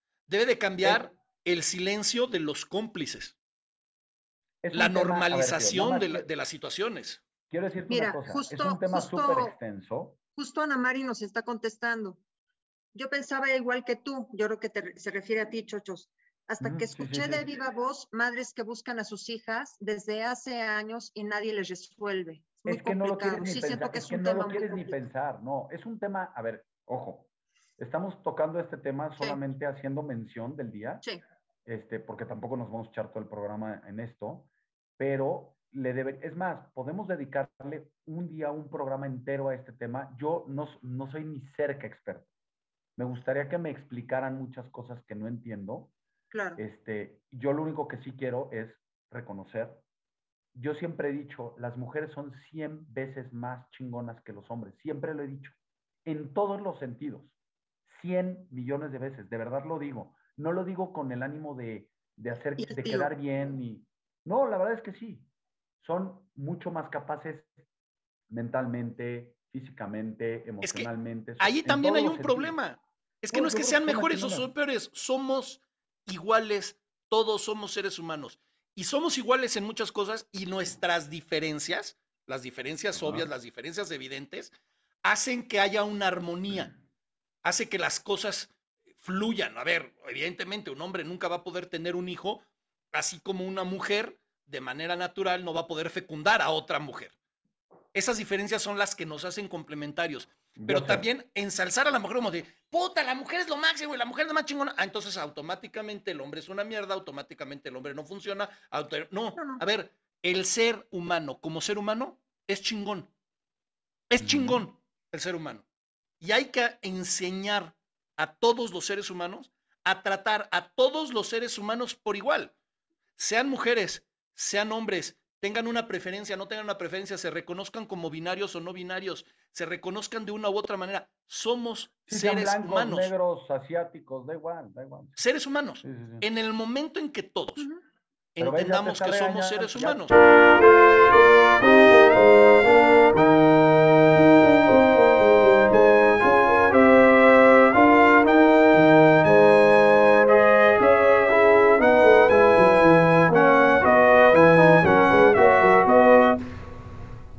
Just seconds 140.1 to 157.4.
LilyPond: <<
  \new Staff \with { instrumentName = "trumpet" } { \time 4/4 \tempo 4 = 118 ais'4 c''4 d''4 dis''4 | f''2 g''2~ | g''2. gis''4~ | gis''4 e''2 f''4 |
g''2 gis''2 | dis''4 e''2 fis''4 | gis''2 fis''4 dis''4 | gis''4 fis''4 e''4 dis''4 | }
  \new Staff \with { instrumentName = "horn" } { \time 4/4 f'2 ais'4 g'4 | c''4 ais'2.~ | ais'4 c''2. | gis'8 ais'8 c''2 ais'4~ |
ais'2 c''2~ | c''4 cis''4 gis'4 b'4~ | b'2 cis''4 b'4~ | b'4 ais'8 b'8 cis''8 ais'8 b'4 | }
  \new Staff \with { instrumentName = "trombone" } { \time 4/4 d'4 f'2 dis'4~ | dis'4 d'4 dis'2~ | dis'1 | f'4 g'2 f'4 |
dis'1 | gis'2 e'4 dis'4 | e'2 cis'4 fis'4 | e'8 dis'8 cis'4 fis'2 | }
  \new Staff \with { instrumentName = "tuba" } { \time 4/4 ais4 a4 ais4 c'8 ais8 | gis4 ais4 dis2 | dis'8 d'8 c'8 ais8 gis8 g8 gis4 | cis'4 c'2 d'4 |
dis'4 dis4 gis2~ | gis4 cis'2 b8 a8 | gis8 fis8 e4 ais4 b4 | e4 fis8 gis8 ais8 fis8 b4 | }
>>